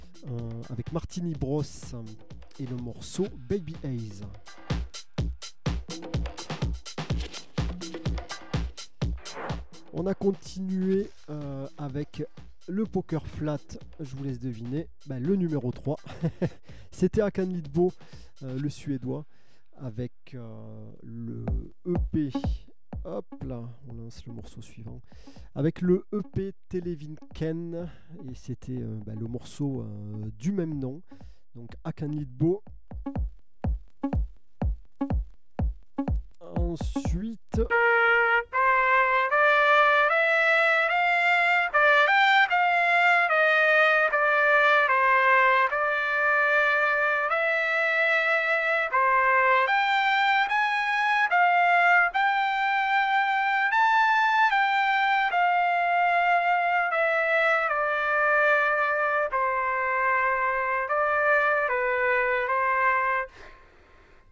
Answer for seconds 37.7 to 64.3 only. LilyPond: \new Staff \with { instrumentName = "trumpet" } { \time 4/4 \tempo 4 = 75 ais'4 c''4 d''4 e''4 | f''4 d''8 g''8 f''4 dis''4 | d''4 c''4 d''2 | e''2 c''4 g''4 |
gis''4 f''4 g''2 | a''4 g''4 f''2 | e''4 d''2 c''4~ | c''4 d''4 b'4 c''4 | }